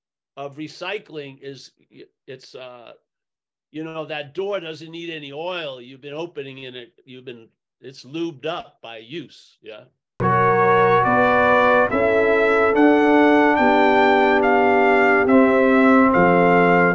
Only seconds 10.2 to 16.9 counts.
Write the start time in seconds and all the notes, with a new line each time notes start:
10.20 F#3 F#4 A#4 C#5
11.04 B3 B4 D5
11.89 C#4 E4 A4 E5
12.74 D4 F#5
13.56 B3 G4 G5
14.42 F5
15.26 C4 E5
16.12 F3 A4 F5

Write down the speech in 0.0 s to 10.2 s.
of recycling is it's uh you know that door doesn't need any oil you've been opening in it you've been it's lubed up by use yeah